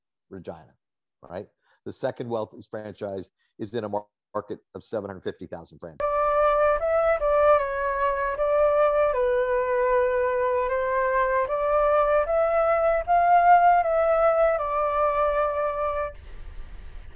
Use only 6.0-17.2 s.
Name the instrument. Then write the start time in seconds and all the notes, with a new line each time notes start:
flute
6.00 D5
6.79 E5
7.20 D5
7.58 C#5
8.37 D5
9.13 B4
10.69 C5
11.48 D5
12.26 E5
13.06 F5
13.82 E5
14.58 D5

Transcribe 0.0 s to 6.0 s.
Regina, right? The second wealthiest franchise is in a market of 750,000